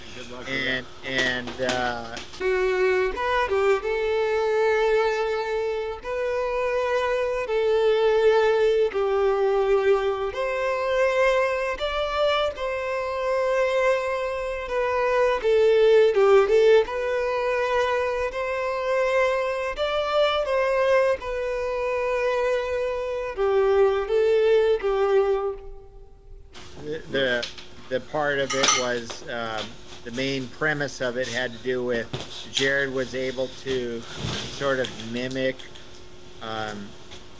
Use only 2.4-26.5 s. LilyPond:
\new Staff \with { instrumentName = "violin" } { \time 4/4 \tempo 4 = 83 fis'4 b'8 g'8 a'2~ | a'4 b'2 a'4~ | a'4 g'2 c''4~ | c''4 d''4 c''2~ |
c''4 b'4 a'4 g'8 a'8 | b'2 c''2 | d''4 c''4 b'2~ | b'4 g'4 a'4 g'4 | }